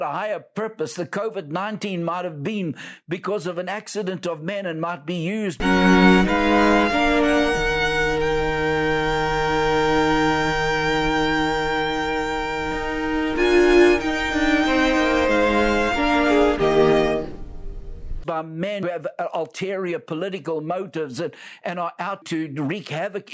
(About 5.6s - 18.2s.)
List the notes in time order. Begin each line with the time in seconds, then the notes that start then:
5.60 F#3 C#4 A#4 F#5
6.23 G#3 D#4 B4 F5
6.90 A#3 D4 A#4
7.22 F#5
7.52 D#3 D#4
8.20 G5
12.71 D#4
13.36 D4 F4 G#5
13.98 D#4 G5
14.32 D4
14.65 C4 C5
14.97 A#3
15.27 G#3 F5
15.92 A#3 D4 A#4
16.28 G#4
16.57 D#3 A#3 G4 D#5